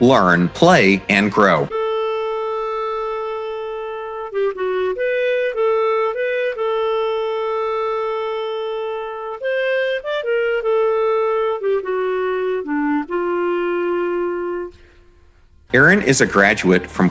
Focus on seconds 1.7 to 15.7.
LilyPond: \new Staff \with { instrumentName = "clarinet" } { \time 4/4 \tempo 4 = 148 a'1~ | a'2~ a'8 g'8 fis'4 | b'4. a'4. b'4 | a'1~ |
a'2. c''4~ | c''8 d''8 ais'4 a'2~ | a'8 g'8 fis'2 d'4 | f'1 | }